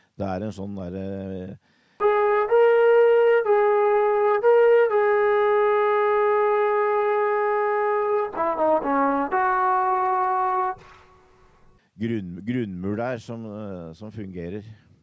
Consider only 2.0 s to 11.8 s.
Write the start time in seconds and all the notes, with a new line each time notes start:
2.00 G#4
2.49 A#4
3.44 G#4
4.42 A#4
4.90 G#4
8.36 E4
8.57 D#4
8.83 C#4
9.31 F#4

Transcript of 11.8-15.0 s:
grunn, grunnmur der som, eh, som fungerer.